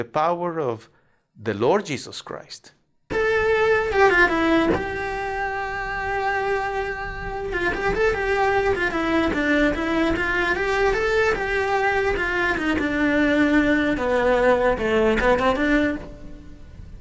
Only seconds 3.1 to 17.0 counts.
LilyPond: \new Staff \with { instrumentName = "cello" } { \time 4/4 \tempo 4 = 149 a'2 g'8 f'8 e'4 | g'1~ | g'2. f'8 g'8 | a'8 g'4. f'8 e'4 d'8~ |
d'8 e'4 f'4 g'4 a'8~ | a'8 g'2 f'4 dis'8 | d'2. b4~ | b4 a4 b8 c'8 d'4 | }